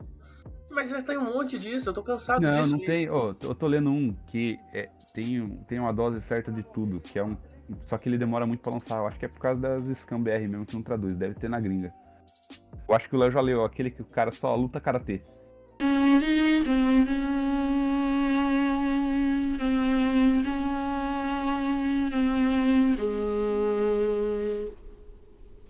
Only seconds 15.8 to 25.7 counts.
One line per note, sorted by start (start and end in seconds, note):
15.80 16.21 C#4
16.21 16.63 D#4
16.65 17.06 C4
17.06 19.59 C#4
19.59 20.43 C4
20.44 22.11 C#4
22.11 22.96 C4
22.98 24.67 G#3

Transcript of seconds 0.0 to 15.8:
Mas já tem um monte disso, eu tô cansado não, disso. Não, não tem. Oh, eu tô lendo um que é, tem, tem uma dose certa de tudo, que é um. Só que ele demora muito pra lançar. Eu acho que é por causa das Scam BR mesmo que não traduz, deve ter na gringa. Eu acho que o Léo já leu, aquele que o cara só luta karatê.